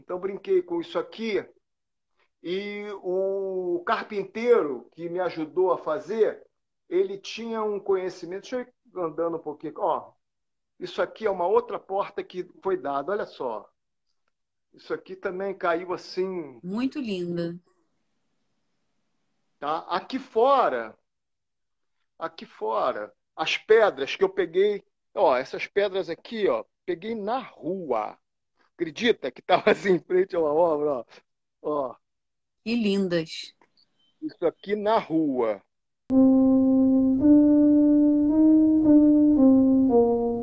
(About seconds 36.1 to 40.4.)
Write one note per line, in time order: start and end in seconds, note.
36.10 37.19 C4
37.20 38.28 D4
38.28 38.83 D#4
38.84 39.36 D4
39.36 39.89 C4
39.89 40.42 A#3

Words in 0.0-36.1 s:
Então brinquei com isso aqui. E o carpinteiro que me ajudou a fazer, ele tinha um conhecimento. Deixa eu ir andando um pouquinho. Ó, isso aqui é uma outra porta que foi dada. Olha só. Isso aqui também caiu assim. Muito linda. Tá? Aqui fora, aqui fora, as pedras que eu peguei, ó, essas pedras aqui, ó, peguei na rua. Acredita que estava assim em frente a uma obra, ó. ó. E lindas. Isso aqui na rua.